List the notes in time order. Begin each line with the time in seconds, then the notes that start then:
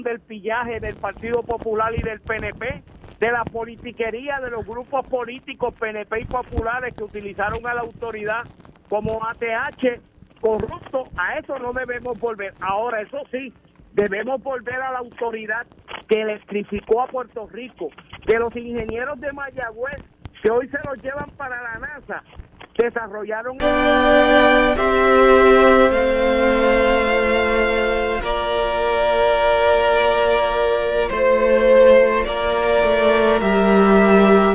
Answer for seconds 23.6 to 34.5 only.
23.60 B3 D4 D5 G5
24.75 C4 G4 C5 E5
25.89 A3 C4 F5
27.06 F4
28.21 A#3 A#4 D5
31.08 A3 C5
32.24 A#3 A#4 D5
32.83 A3
33.41 G3 G4 E5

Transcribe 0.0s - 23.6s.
del pillaje del Partido Popular y del PNP, de la politiquería de los grupos políticos PNP y populares que utilizaron a la autoridad como ATH corrupto. A eso no debemos volver. Ahora, eso sí, Debemos volver a la autoridad que electrificó a Puerto Rico, que los ingenieros de Mayagüez, que hoy se los llevan para la NASA, desarrollaron